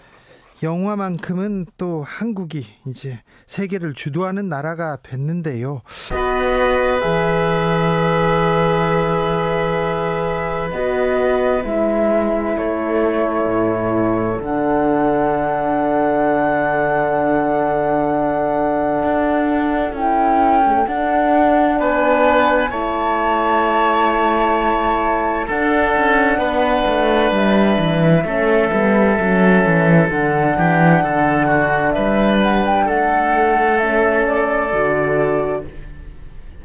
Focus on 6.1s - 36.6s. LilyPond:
<<
  \new Staff \with { instrumentName = "flute" } { \time 4/4 \tempo 4 = 65 dis''4 e''2.~ | e''4 dis''4 e''4 cis''4~ | cis''4 fis''2.~ | fis''2. g''4 |
fis''4 gis''4 a''2~ | a''4 fis''2 e''4~ | e''2 fis''2 | e''8 fis''16 g''16 fis''4 e''8 d''4. | }
  \new Staff \with { instrumentName = "oboe" } { \time 4/4 b'1~ | b'2. a'4~ | a'1~ | a'1~ |
a'4 b'4 cis''2~ | cis''4 a'4 b'2 | a'2~ a'8 g'8 a'8 fis'8 | b'4 a'2. | }
  \new Staff \with { instrumentName = "horn" } { \time 4/4 fis'4 gis'2.~ | gis'4 fis'4 e'2~ | e'4 d'2.~ | d'2. e'8. a16 |
d'2 e'2~ | e'4 d'2. | cis'8 b8 cis'4 d'2~ | d'2 cis'4 fis'4 | }
  \new Staff \with { instrumentName = "cello" } { \time 4/4 b4 e2.~ | e4 b4 gis4 a4 | a,4 d2.~ | d2 d'4 cis'4 |
d'4 b4 a2~ | a4 d'8 cis'8 b8 a8 g8 e8 | a8 g8 fis8 e8 d8 e8 d4 | g4 a2 d4 | }
>>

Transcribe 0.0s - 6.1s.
영화만큼은 또 한국이 이제 세계를 주도하는 나라가 됐는데요.